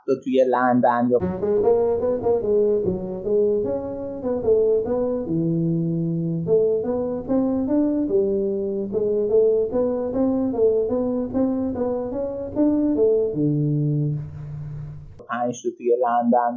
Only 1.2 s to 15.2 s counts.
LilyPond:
\new Staff \with { instrumentName = "tuba" } { \time 4/4 \tempo 4 = 148 fis8 gis8 ais4 b8 ais8 gis4 | fis4 gis4 cis'4. b8 | a4 b4 e2~ | e4 a4 b4 c'4 |
d'4 g2 gis4 | a4 b4 c'4 a4 | b4 c'4 b4 cis'4 | d'4 a4 d2 | }